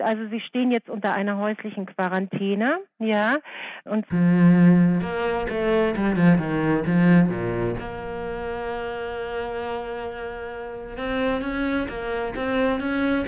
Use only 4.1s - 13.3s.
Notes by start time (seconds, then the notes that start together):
4.11 F3
5.01 A#3
5.49 A3
5.95 G3
6.15 F3
6.38 D#3
6.86 F3
7.29 A#2
7.79 A#3
10.97 C4
11.41 C#4
11.88 A#3
12.35 C4
12.79 C#4